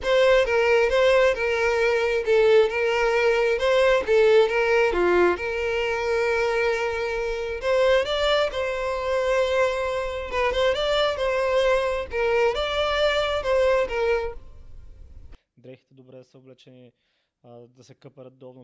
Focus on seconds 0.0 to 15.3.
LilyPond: \new Staff \with { instrumentName = "violin" } { \time 4/4 \tempo 4 = 134 c''4 ais'4 c''4 ais'4~ | ais'4 a'4 ais'2 | c''4 a'4 ais'4 f'4 | ais'1~ |
ais'4 c''4 d''4 c''4~ | c''2. b'8 c''8 | d''4 c''2 ais'4 | d''2 c''4 ais'4 | }